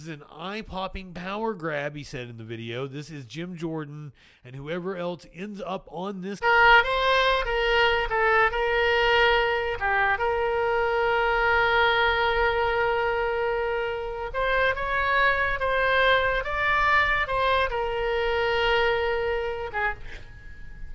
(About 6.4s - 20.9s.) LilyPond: \new Staff \with { instrumentName = "oboe" } { \time 4/4 \tempo 4 = 142 ais'4 c''4. ais'4. | a'4 ais'2. | g'4 ais'2.~ | ais'1~ |
ais'2~ ais'8. c''4 cis''16~ | cis''4.~ cis''16 c''2 d''16~ | d''4.~ d''16 c''4 ais'4~ ais'16~ | ais'2.~ ais'8 gis'8 | }